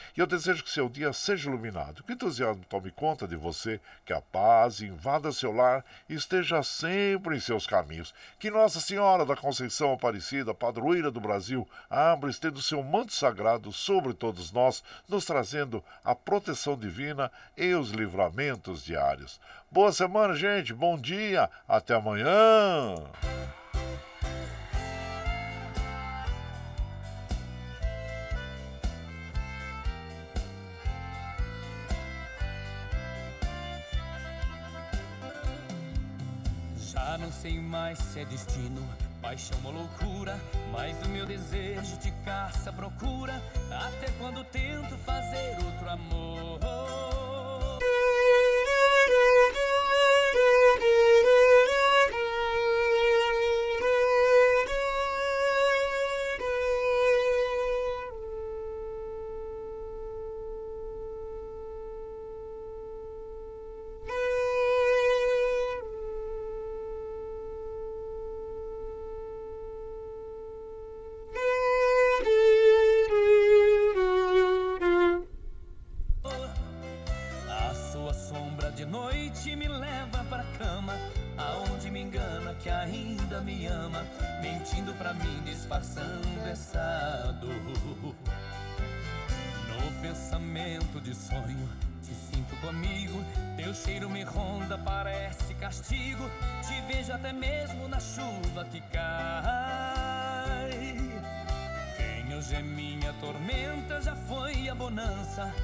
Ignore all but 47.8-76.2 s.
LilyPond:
\new Staff \with { instrumentName = "violin" } { \time 4/4 \tempo 4 = 70 b'4 cis''8 b'8 cis''4 b'8 ais'8 | b'8 cis''8 ais'2 b'4 | cis''2 b'2 | a'1~ |
a'2. b'4~ | b'4 a'2.~ | a'2.~ a'8 b'8~ | b'8 a'4 gis'4 fis'4 f'8 | }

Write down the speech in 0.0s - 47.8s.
E eu desejo que seu dia seja iluminado, que o entusiasmo tome conta de você, que a paz invada seu lar e esteja sempre em seus caminhos. Que Nossa Senhora da Conceição Aparecida, padroeira do Brasil, abra estendo seu manto sagrado sobre todos nós, nos trazendo a proteção divina e os livramentos diários. Boa semana, gente. Bom dia. Até amanhã. Já não sei mais se é destino, paixão ou loucura, mas o meu desejo te caça, procura, até quando tento fazer outro amor.